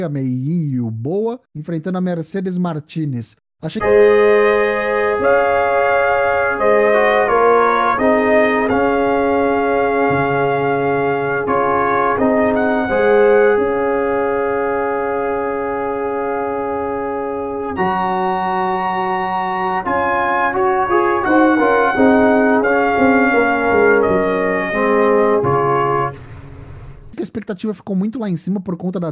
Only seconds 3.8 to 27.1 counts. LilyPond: <<
  \new Staff \with { instrumentName = "trumpet" } { \time 4/4 \tempo 4 = 86 dis''2 f''2 | dis''4 cis''4 dis''4 f''4~ | f''2. cis''4 | dis''8 fis''4. f''2~ |
f''1 | ais''2. gis''4 | cis''4 fis''2 f''4~ | f''4 dis''2 cis''4 | }
  \new Staff \with { instrumentName = "horn" } { \time 4/4 c''2 cis''2 | c''4 ais'4 gis'2~ | gis'1~ | gis'4 c''4 cis''2~ |
cis''1~ | cis''1~ | cis''4 c''8 ais'8 gis'2 | ais'2 gis'2 | }
  \new Staff \with { instrumentName = "trombone" } { \time 4/4 gis'1~ | gis'8 fis'8 f'4 dis'4 cis'4~ | cis'2. f'4 | dis'4 gis'2.~ |
gis'1 | fis'2. f'4 | fis'8 gis'8 fis'8 f'8 dis'4 cis'4~ | cis'2 c'4 f'4 | }
  \new Staff \with { instrumentName = "tuba" } { \time 4/4 gis2 cis'2 | gis4 ais4 c'4 cis'4~ | cis'4 cis2 cis'4 | c'4 gis4 cis'2~ |
cis'1 | fis2. cis'4 | fis'8 f'8 dis'8 cis'8 c'4 cis'8 c'8 | ais8 gis8 fis4 gis4 cis4 | }
>>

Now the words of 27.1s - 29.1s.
que a expectativa ficou muito lá em cima por conta da-